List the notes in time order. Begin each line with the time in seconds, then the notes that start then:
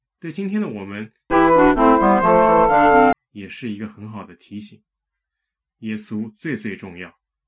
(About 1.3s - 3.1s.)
1.30 E3 E4 G4 B4
1.54 D4 F#4
1.74 A3 C4 E4 C5
2.00 G3 B3
2.21 F3 A3 A4
2.46 E3
2.68 D3 D4 F5
2.91 C4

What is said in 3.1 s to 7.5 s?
也是一个很好的提醒。耶稣最最重要，